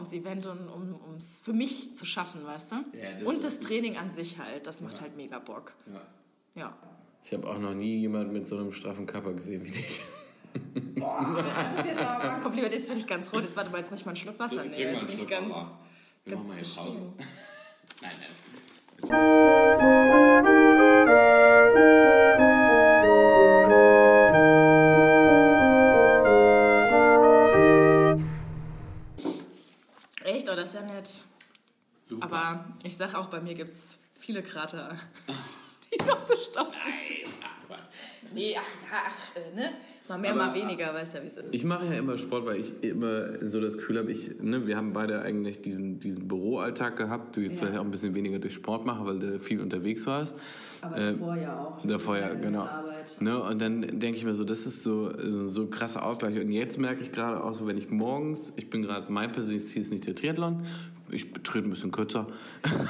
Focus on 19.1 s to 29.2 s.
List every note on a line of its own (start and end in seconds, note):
19.10 20.07 D#4
19.10 19.43 D#4
19.10 19.79 A#4
19.10 19.76 G5
19.43 19.76 C#4
19.78 20.10 C4
19.78 20.44 C5
19.78 20.43 G#5
20.10 20.42 D4
20.10 20.43 F4
20.42 21.06 D#4
20.42 20.75 G4
20.42 20.77 A#4
20.42 21.06 G5
20.77 21.08 G#4
20.77 21.06 C5
21.06 21.70 A#3
21.06 22.36 A#4
21.06 21.70 D5
21.06 21.70 F5
21.71 22.03 D#4
21.71 23.00 D#5
21.71 22.38 G5
22.03 22.36 C#4
22.36 22.68 C4
22.36 26.88 D#4
22.36 23.03 G#5
22.68 23.00 A#3
23.00 23.33 G#3
23.00 23.67 C#5
23.00 23.68 A#5
23.34 23.64 G3
23.64 24.28 G#3
23.64 24.30 C5
23.64 24.32 G#5
24.29 24.93 D#3
24.29 25.59 A#4
24.29 26.23 G5
24.93 25.26 D#4
25.26 25.59 D4
25.59 25.91 C4
25.59 26.84 C5
25.93 26.24 A#3
26.23 26.88 G#3
26.23 27.20 F5
26.84 27.52 A#3
26.84 27.52 D4
26.84 28.13 A#4
27.22 28.18 D#5
27.52 28.18 D#3
27.52 28.16 G4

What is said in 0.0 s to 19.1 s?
ums Event und um ums für mich zu schaffen, weißt du? Ja, das und das Training an sich halt, das macht halt mega Bock. Ja. Ja. Ich habe auch noch nie jemanden mit so einem straffen Kapper gesehen wie dich. Komm, lieber, jetzt bin ich ganz rot. Jetzt warte mal, jetzt muss ich mal einen Schluck Wasser nehmen. Jetzt bin ich ganz. Wir ganz machen mal hier Pause. Nein, nein.